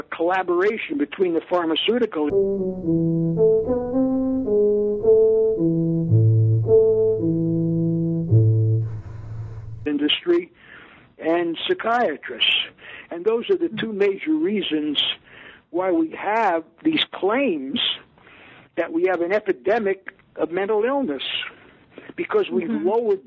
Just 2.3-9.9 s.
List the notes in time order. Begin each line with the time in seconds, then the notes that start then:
2.30 G3
2.57 F#3
2.83 E3
3.36 A3
3.67 B3
3.92 C4
4.45 G#3
5.02 A3
5.57 E3
6.08 A2
6.66 A3
7.19 E3
8.29 A2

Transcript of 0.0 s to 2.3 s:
a collaboration between the pharmaceutical